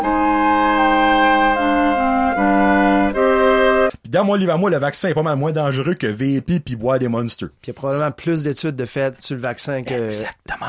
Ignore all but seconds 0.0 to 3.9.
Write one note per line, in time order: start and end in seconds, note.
0.00 2.35 G#3
0.00 1.56 D#4
0.00 2.36 C5
0.00 0.77 G#5
0.77 1.55 G5
1.55 1.95 D4
1.55 3.10 F5
1.95 2.34 C4
2.35 3.13 G3
2.35 3.13 D4
2.35 3.13 B4
3.12 3.90 C4
3.12 3.90 G4
3.12 3.90 C5
3.12 3.90 D#5